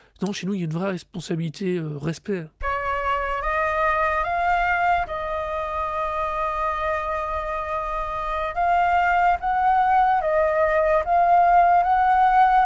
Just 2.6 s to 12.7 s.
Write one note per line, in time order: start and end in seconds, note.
2.62 3.42 C#5
3.42 4.24 D#5
4.24 5.06 F5
5.06 8.54 D#5
8.54 9.37 F5
9.40 10.21 F#5
10.21 11.03 D#5
11.04 11.83 F5
11.83 12.65 F#5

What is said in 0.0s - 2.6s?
Non, chez nous, il y a une vraie responsabilité, euh, respect,